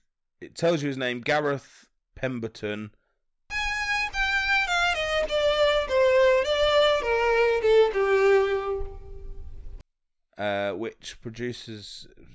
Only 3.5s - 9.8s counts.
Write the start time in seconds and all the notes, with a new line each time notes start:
3.50 G#5
4.13 G5
4.67 F5
4.94 D#5
5.28 D5
5.88 C5
6.44 D5
7.02 A#4
7.61 A4
7.93 G4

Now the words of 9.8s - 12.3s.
uh, which produces